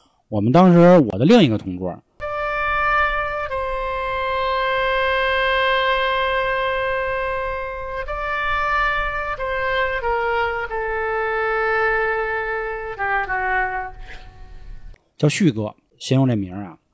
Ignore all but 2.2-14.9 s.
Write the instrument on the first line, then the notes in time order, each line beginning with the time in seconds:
oboe
2.20 D5
3.49 C5
8.06 D5
9.37 C5
10.02 A#4
10.69 A4
12.97 G4
13.27 F#4